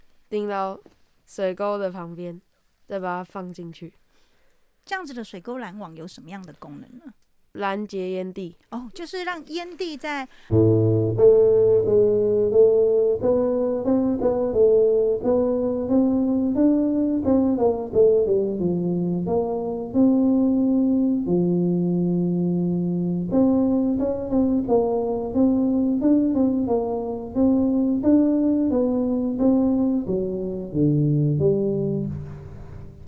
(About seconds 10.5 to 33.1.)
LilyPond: \new Staff \with { instrumentName = "tuba" } { \time 4/4 \tempo 4 = 89 a,4 a4 gis4 a4 | b4 c'8 b8 a4 b4 | c'4 d'4 c'8 ais8 a8 g8 | f4 ais4 c'2 |
f2. c'4 | cis'8 c'8 ais4 c'4 d'8 c'8 | ais4 c'4 d'4 b4 | c'4 fis4 d4 g4 | }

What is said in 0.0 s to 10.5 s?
钉到水沟的旁边，再把它放进去，这样子的水沟拦网有什么样的功能呢？拦截烟蒂。哦，就是让烟蒂在